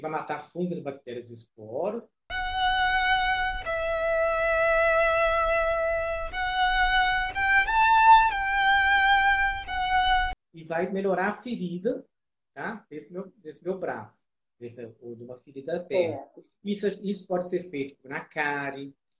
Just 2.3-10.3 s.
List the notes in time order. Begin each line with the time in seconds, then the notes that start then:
2.30 F#5
3.65 E5
6.31 F#5
7.34 G5
7.66 A5
8.31 G5
9.67 F#5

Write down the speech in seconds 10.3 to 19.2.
e vai melhorar a ferida tá? desse, meu, desse meu braço, desse, ou de uma ferida da perna. Isso, isso pode ser feito na cárie,